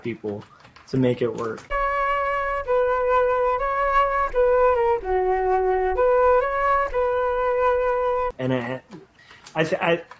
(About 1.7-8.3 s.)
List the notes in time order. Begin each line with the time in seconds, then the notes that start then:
1.70 C#5
2.66 B4
3.59 C#5
4.33 B4
4.75 A#4
5.02 F#4
5.95 B4
6.41 C#5
6.92 B4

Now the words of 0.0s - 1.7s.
people to make it work.